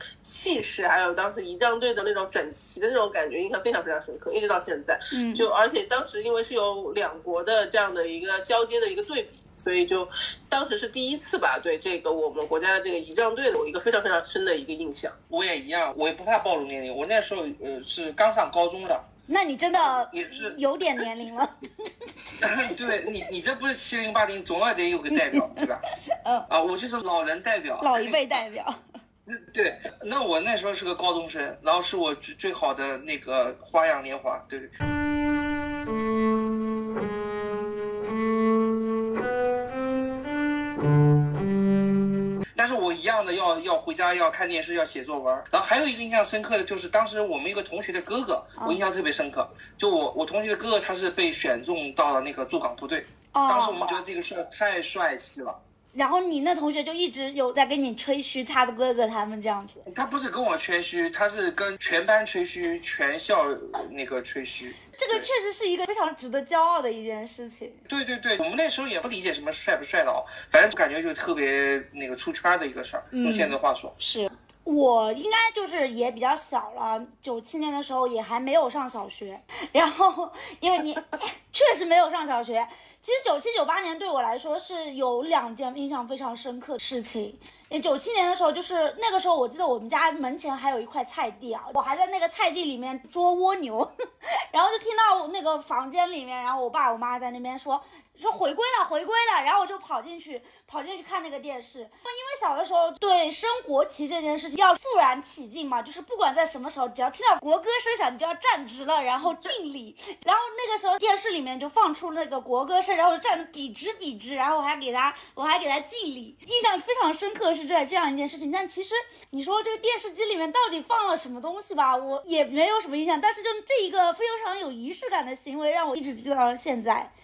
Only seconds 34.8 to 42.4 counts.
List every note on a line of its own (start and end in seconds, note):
34.80 35.87 D4
35.87 36.96 A3
36.98 38.07 G#3
38.08 39.17 A3
39.20 39.69 B3
39.69 40.23 C4
40.23 40.78 D4
40.81 41.36 D3
41.37 42.44 G3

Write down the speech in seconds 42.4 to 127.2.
但是我一样的要要回家要看电视要写作文，然后还有一个印象深刻的就是当时我们一个同学的哥哥，我印象特别深刻，就我我同学的哥哥他是被选中到了那个驻港部队，当时我们觉得这个事儿太帅气了。然后你那同学就一直有在跟你吹嘘他的哥哥他们这样子。他不是跟我吹嘘，他是跟全班吹嘘，全校那个吹嘘。这个确实是一个非常值得骄傲的一件事情。对对对，我们那时候也不理解什么帅不帅的哦，反正感觉就特别那个出圈的一个事儿。用现在的话说，是我应该就是也比较小了，九七年的时候也还没有上小学，然后因为你确实没有上小学。其实九七九八年对我来说是有两件印象非常深刻的事情。九七年的时候，就是那个时候，我记得我们家门前还有一块菜地啊，我还在那个菜地里面捉蜗牛，然后就听到那个房间里面，然后我爸我妈在那边说说回归了回归了，然后我就跑进去跑进去看那个电视，因为小的时候对升国旗这件事情要肃然起敬嘛，就是不管在什么时候，只要听到国歌声响，你就要站直了，然后敬礼，然后那个时候电视里面就放出那个国歌声，然后我站得笔直笔直，然后我还给他我还给他敬礼，印象非常深刻是这这样一件事情。但其实你说这个电视机里面到底放了什么东西吧，我也没有什么印象，但是就这一个非常有仪式感的行为，让我一直记到了现在。